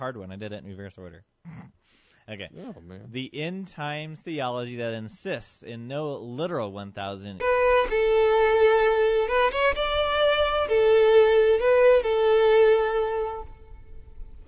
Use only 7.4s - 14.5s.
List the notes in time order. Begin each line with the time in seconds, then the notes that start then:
7.40 B4
7.90 A4
9.28 B4
9.51 C#5
9.75 D5
10.68 A4
11.60 B4
12.02 A4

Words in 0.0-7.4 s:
hard one. I did it in reverse order. Okay. oh man. The end times theology that insists in no literal 1,000